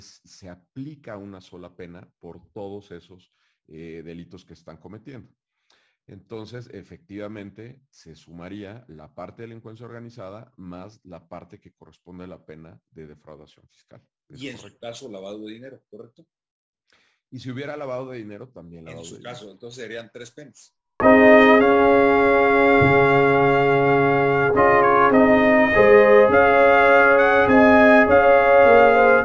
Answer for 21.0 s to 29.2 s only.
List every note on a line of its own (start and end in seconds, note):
21.00 21.60 C4
21.00 21.59 D#4
21.00 25.71 G#4
21.00 21.60 D#5
21.59 24.53 C#4
21.59 22.78 C#4
21.59 24.54 F5
22.80 24.54 C#3
24.54 25.10 C#4
24.54 25.12 F4
24.54 24.82 D#5
24.82 25.11 C#5
25.10 25.69 C4
25.10 25.71 D#4
25.10 26.30 D#5
25.74 26.29 G#3
25.74 29.25 G#4
25.74 26.31 C5
26.29 27.46 C#4
26.29 27.49 C#5
26.29 27.18 F5
27.18 27.47 F#5
27.47 28.06 C4
27.47 28.07 D#5
27.47 28.07 G#5
28.07 28.65 C#4
28.07 28.94 C#5
28.07 29.25 F5
28.65 29.24 A#3
28.94 29.24 C5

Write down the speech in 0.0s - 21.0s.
se aplica una sola pena por todos esos eh, delitos que están cometiendo. Entonces, efectivamente, se sumaría la parte de delincuencia organizada más la parte que corresponde a la pena de defraudación fiscal. y en su caso, lavado de dinero, ¿correcto? Y si hubiera lavado de dinero, también lavado En su caso, entonces serían tres penas.